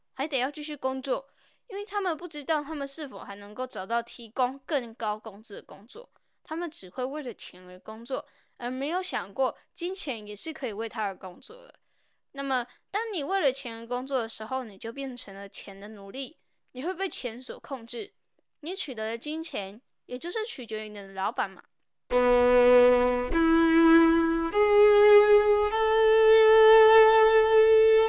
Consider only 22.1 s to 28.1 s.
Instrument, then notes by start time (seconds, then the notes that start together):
violin
22.11 B3
23.32 E4
24.52 G#4
25.71 A4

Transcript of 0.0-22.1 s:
还得要继续工作，因为他们不知道他们是否还能够找到提供更高工资的工作。他们只会为了钱而工作，而没有想过金钱也是可以为他而工作的。那么，当你为了钱而工作的时候，你就变成了钱的奴隶，你会被钱所控制。你取得的金钱，也就是取决于你的老板嘛，